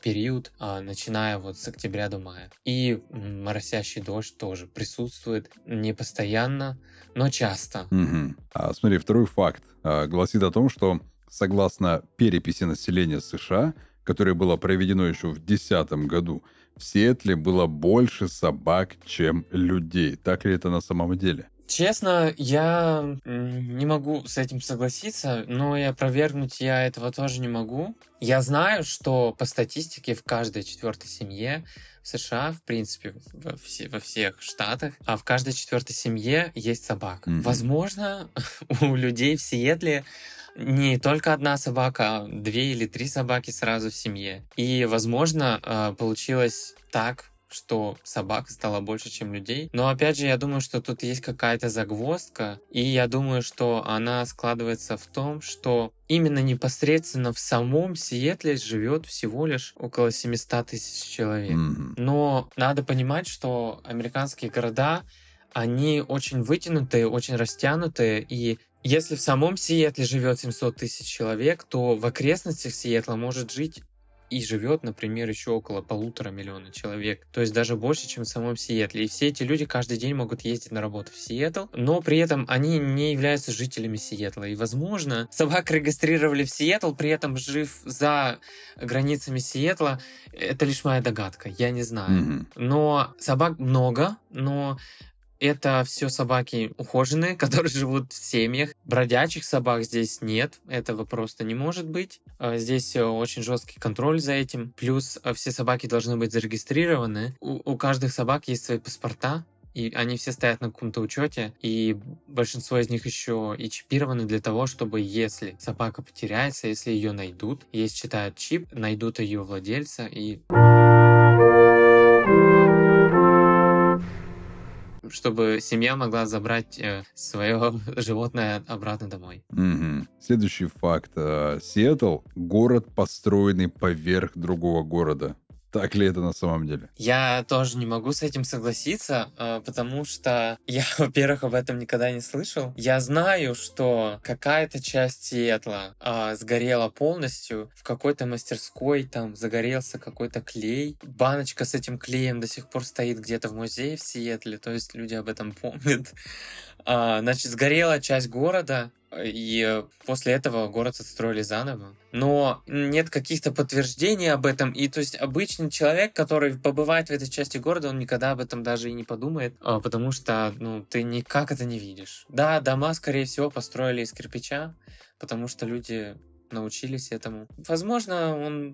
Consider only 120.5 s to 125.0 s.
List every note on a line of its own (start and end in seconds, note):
120.50 121.40 A#2
120.50 121.34 D4
120.50 122.24 F4
120.50 121.39 A#4
121.34 122.21 A#3
121.34 122.27 A#3
121.34 122.26 D5
122.24 123.11 E3
122.24 123.11 G3
122.24 123.11 G4
122.24 122.67 C5
122.67 123.11 A#4
123.11 123.98 F3
123.11 123.99 C4
123.11 123.99 F4
123.11 123.99 A4